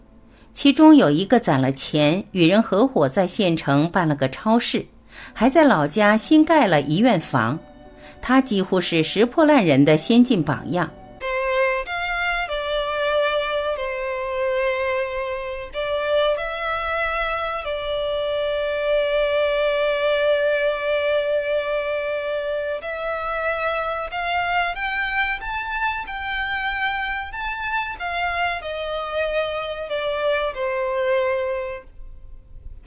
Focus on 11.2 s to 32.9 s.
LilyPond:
\new Staff \with { instrumentName = "violin" } { \time 4/4 \tempo 4 = 93 c''4 f''4 d''2 | c''2. d''4 | e''2 d''2~ | d''1~ |
d''2 e''2 | f''4 g''4 a''4 g''4~ | g''4 a''4 f''4 dis''4~ | dis''4 d''4 c''2 | }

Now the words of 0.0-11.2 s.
其中有一个攒了钱，与人合伙在县城办了个超市，还在老家新盖了一院房。他几乎是拾破烂人的先进榜样，